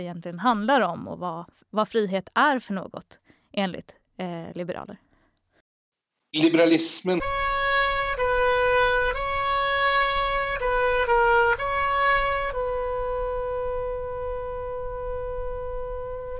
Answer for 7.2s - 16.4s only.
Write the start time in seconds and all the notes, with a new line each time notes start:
7.20 C#5
8.17 B4
9.14 C#5
10.60 B4
11.07 A#4
11.58 C#5
12.53 B4